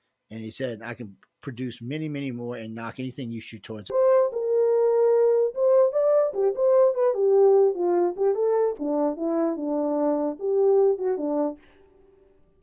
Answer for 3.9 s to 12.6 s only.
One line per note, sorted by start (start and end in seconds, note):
3.90 4.31 C5
4.32 5.54 A#4
5.54 5.92 C5
5.92 6.33 D5
6.33 6.54 G4
6.55 6.94 C5
6.94 7.14 B4
7.14 7.74 G4
7.74 8.15 F4
8.16 8.34 G4
8.34 8.75 A4
8.79 9.16 D4
9.16 9.56 E4
9.56 10.37 D4
10.39 10.98 G4
10.98 11.17 F#4
11.17 11.58 D4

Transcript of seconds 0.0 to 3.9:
And he said, I can produce many, many more and knock anything you shoot towards